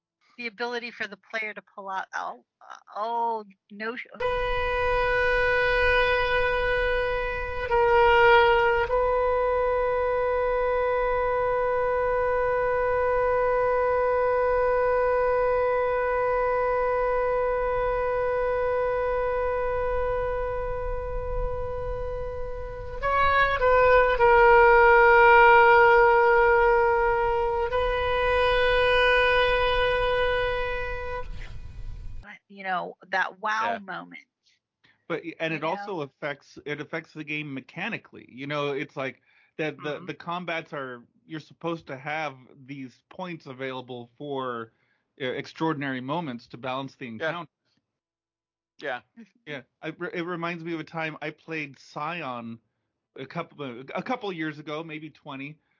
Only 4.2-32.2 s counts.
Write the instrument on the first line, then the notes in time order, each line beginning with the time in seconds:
oboe
4.20 B4
7.69 A#4
8.88 B4
23.01 C#5
23.60 B4
24.18 A#4
27.70 B4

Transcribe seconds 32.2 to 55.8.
you know that wow Yeah. moment. but and it you also affects it affects the game mechanically. You know, it's like that the Mhm. the combats are you're supposed to have these points available for uh, extraordinary moments to balance the encounter. yeah, Yeah, I, it reminds me of a time I played Scion a couple a couple years ago, maybe twenty,